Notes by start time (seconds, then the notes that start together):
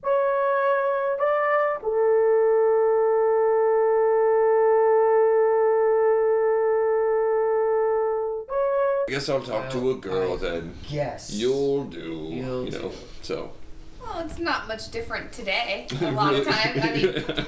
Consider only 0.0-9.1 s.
0.03 C#5
1.18 D5
1.83 A4
8.48 C#5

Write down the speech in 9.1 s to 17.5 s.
guess I'll talk to a girl I then. yes. You'll do. You'll you know. do. So. Well, it's not much different today. A lot of times, I mean,